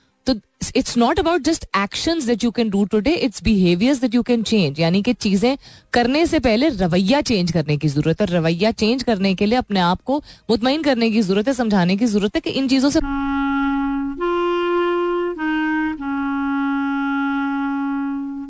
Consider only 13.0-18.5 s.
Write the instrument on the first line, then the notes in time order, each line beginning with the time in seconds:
clarinet
13.01 C#4
14.17 F4
15.35 D#4
15.98 C#4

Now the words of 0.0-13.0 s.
तो it's not about just action that you can do today it's behaviours that you can change यानी कि चीज़ें करने से पहले रवैया चेंज करने की ज़रूरत है। रवैया चेंज करने के लिए अपने आप को मुतमिन करने की ज़रूरत है, समझाने की ज़रूरत है कि इन चीज़ों से